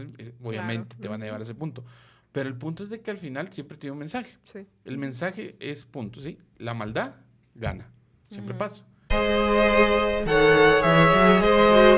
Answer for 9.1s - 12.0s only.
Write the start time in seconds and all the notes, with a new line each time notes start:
9.10 G#3 G#4 C5 D#5
10.25 D#3 A4 C#5 F#5
10.81 E3 G#4 E5
11.13 F#3
11.40 G#3 C5 D#5
11.71 F#4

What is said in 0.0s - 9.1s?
Eh, obviamente te van a llevar a ese punto. Pero el punto es de que al final siempre tiene un mensaje. Sí. El mensaje es punto, ¿sí? La maldad gana. Siempre pasa.